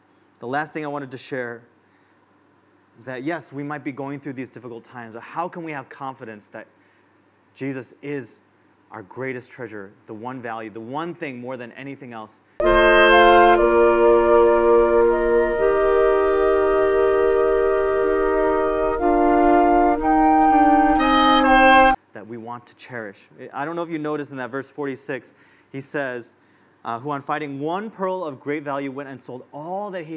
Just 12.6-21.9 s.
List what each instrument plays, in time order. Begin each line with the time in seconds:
12.60 bassoon A3, clarinet F4, oboe C5, flute D#5
13.11 flute F5
13.56 bassoon A#3, oboe A#4, flute D5
15.09 flute D#5
15.57 bassoon D#3, clarinet G4
18.02 bassoon D#4
18.98 bassoon D4, clarinet F4, flute F5
19.95 clarinet D#4, bassoon D#4
20.02 flute G5
20.49 bassoon D4
20.97 bassoon C4, oboe D#5, flute G#5
21.43 oboe C5, flute G5